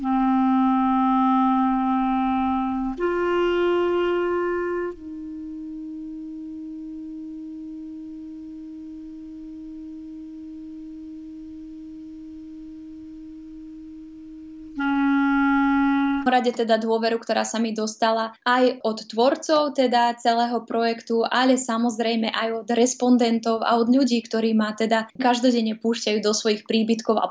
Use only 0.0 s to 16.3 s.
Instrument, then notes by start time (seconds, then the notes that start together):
clarinet
0.00 C4
2.97 F4
4.93 D#4
14.76 C#4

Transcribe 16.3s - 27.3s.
rade teda dôveru, ktorá sa mi dostala aj od tvorcov teda celého projektu, ale samozrejme aj od respondentov a od ľudí, ktorí ma teda každodenne púšťajú do svojich príbytkov a